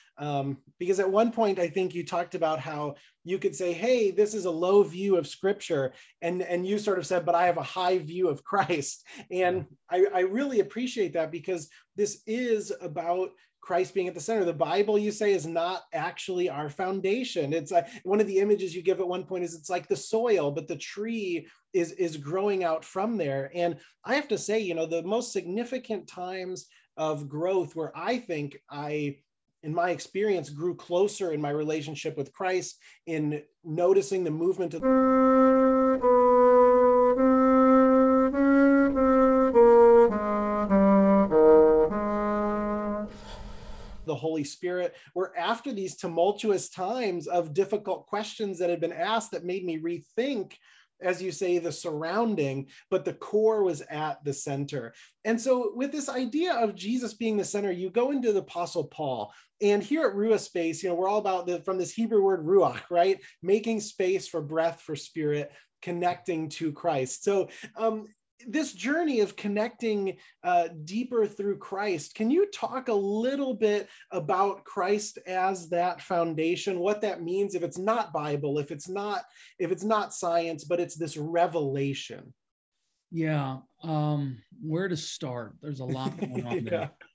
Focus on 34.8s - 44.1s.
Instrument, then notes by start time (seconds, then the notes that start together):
bassoon
34.80 C4
36.00 B3
37.15 C4
38.31 C#4
38.93 C4
39.52 A#3
40.08 G#3
40.68 G3
41.29 D#3
41.89 G#3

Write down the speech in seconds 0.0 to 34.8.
Um, because at one point i think you talked about how you could say hey this is a low view of scripture and and you sort of said but i have a high view of christ. And I, I really appreciate that because this is about Christ being at the center. The Bible, you say, is not actually our foundation. It's like one of the images you give at one point is it's like the soil, but the tree is is growing out from there. And I have to say, you know, the most significant times of growth where I think I in my experience grew closer in my relationship with Christ in noticing the movement of